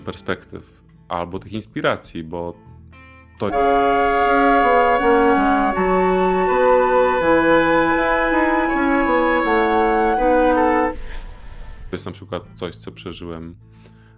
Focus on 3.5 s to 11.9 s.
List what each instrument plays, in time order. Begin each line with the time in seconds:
3.50 bassoon C#3, clarinet G#4, oboe C#5, flute F5
4.25 bassoon C#4
4.62 bassoon B3
4.98 bassoon A#3, clarinet C#4, flute F#5
5.36 bassoon G#3
5.72 bassoon F#3, clarinet F#4, flute A5
6.47 bassoon B3, oboe B4
7.19 bassoon E3, clarinet E4, flute G#5
7.96 bassoon E4
8.31 bassoon D#4
8.68 bassoon C#4, oboe C#5
9.05 bassoon B3
9.43 bassoon A3, flute F#5
10.17 bassoon B3, clarinet D#4, oboe B4
10.55 oboe A4